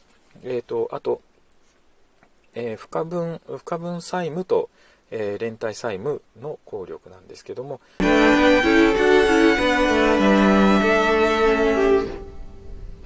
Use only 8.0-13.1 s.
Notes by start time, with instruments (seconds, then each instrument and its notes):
8.00 cello A3, viola D4, violin B4 G5
8.34 cello B3
8.62 cello C#4, viola E4, violin A4
8.95 cello D4, viola F#4, violin F#5
9.26 cello C#4, viola E4
9.56 cello B3, viola D4, violin B4
9.88 cello A3
10.18 cello G3, violin E5
10.82 cello A3, violin A4
11.43 viola C#4
11.74 violin G4